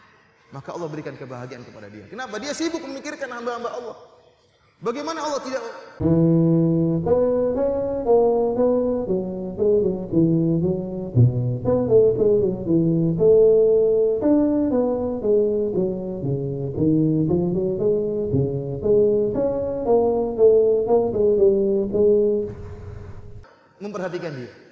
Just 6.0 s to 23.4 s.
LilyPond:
\new Staff \with { instrumentName = "tuba" } { \time 4/4 \tempo 4 = 117 e2 b4 cis'4 | ais4 b4 fis4 gis8 fis8 | e4 fis4 b,4 b8 a8 | gis8 fis8 e4 a2 |
d'4 b4 gis4 fis4 | cis4 dis4 f8 fis8 gis4 | cis4 gis4 cis'4 ais4 | a4 ais8 gis8 g4 gis4 | }